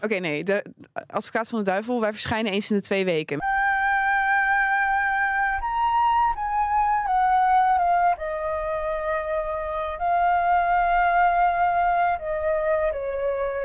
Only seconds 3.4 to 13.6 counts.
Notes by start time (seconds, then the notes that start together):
3.40 G5
5.60 A#5
6.35 G#5
7.06 F#5
7.78 F5
8.17 D#5
9.98 F5
12.18 D#5
12.92 C#5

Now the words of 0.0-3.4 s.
Oké, nee. De advocaat van de duivel. Wij verschijnen eens in de twee weken.